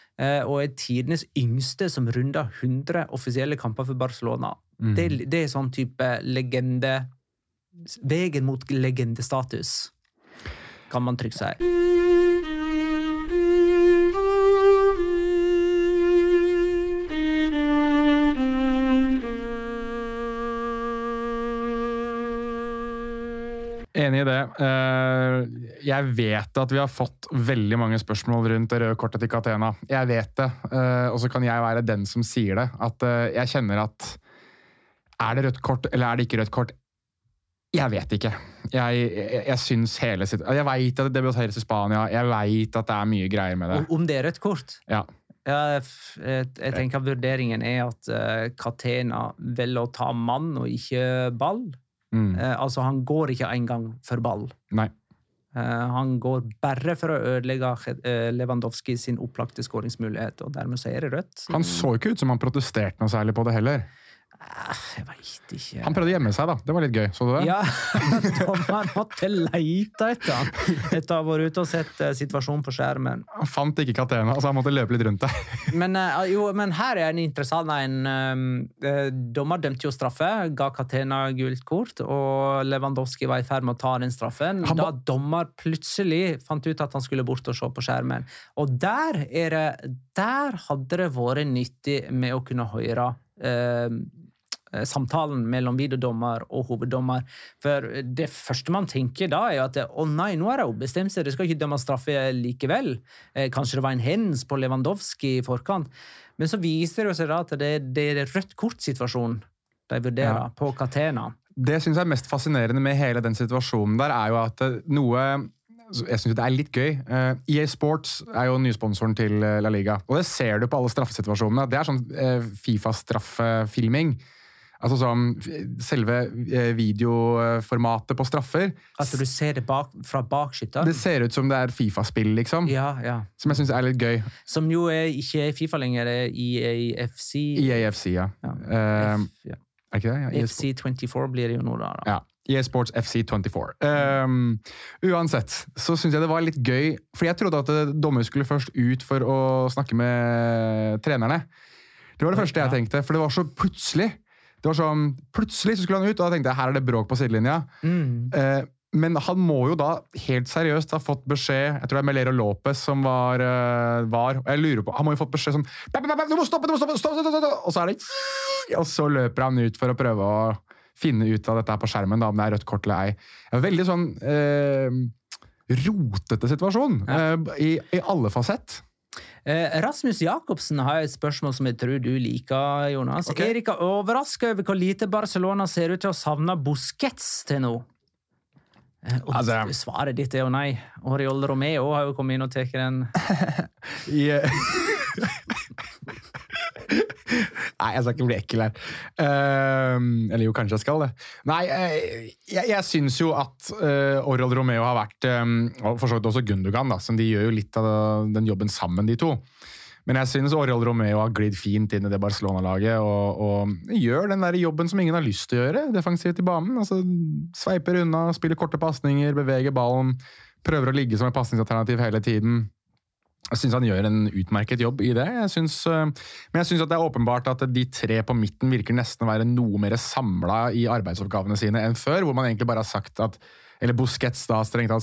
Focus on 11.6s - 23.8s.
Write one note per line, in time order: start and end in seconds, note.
11.60 12.42 F4
12.42 13.27 D#4
13.29 14.13 F4
14.13 14.96 G4
14.96 17.07 F4
17.10 17.51 D#4
17.51 18.35 D4
18.35 19.19 C4
19.22 23.85 A#3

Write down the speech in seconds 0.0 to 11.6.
eh, og er tidenes yngste som runder 100 offisielle kamper for Barcelona. Det, det er sånn type legende Veien mot legendestatus, kan man trygt si.